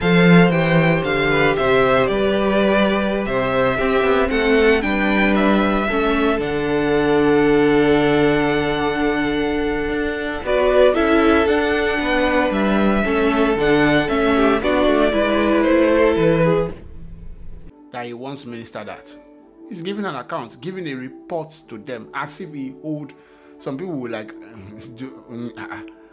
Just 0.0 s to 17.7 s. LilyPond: <<
  \new Staff \with { instrumentName = "violin" } { \time 4/4 \tempo 4 = 115 f''4 g''4 f''4 e''4 | d''2~ d''16 e''4.~ e''16~ | e''16 fis''4 g''4 e''4.~ e''16~ | e''16 fis''2.~ fis''8.~ |
fis''1 | d''4 e''4 fis''2 | e''2 fis''4 e''4 | d''2 c''4 b'4 | }
  \new Staff \with { instrumentName = "violin" } { \time 4/4 c''2~ c''8 b'8 c''4 | b'2~ b'16 c''4 g'8.~ | g'16 a'4 b'2 a'8.~ | a'1~ |
a'1 | b'4 a'2 b'4~ | b'4 a'2~ a'8 g'8 | fis'4 b'4. a'4 gis'8 | }
  \new Staff \with { instrumentName = "viola" } { \time 4/4 a'4 g'2.~ | g'2.~ g'16 c'8.~ | c'4~ c'16 d'2 cis'8.~ | cis'16 d'2.~ d'8.~ |
d'1 | fis'4 e'4 d'2~ | d'4 cis'4 d'4 cis'4 | d'4 e'2. | }
  \new Staff \with { instrumentName = "cello" } { \time 4/4 f4 e4 d4 c4 | g2~ g16 c4 c'8 b16~ | b16 a4 g2 a8.~ | a16 d2.~ d8.~ |
d2. d'4 | b4 cis'4 d'4 b4 | g4 a4 d4 a4 | b8 a8 gis4 a4 e4 | }
>>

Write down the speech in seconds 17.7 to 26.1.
that he once ministered at. He's giving an account, giving a report to them as if he hold some people will like do, um, uh,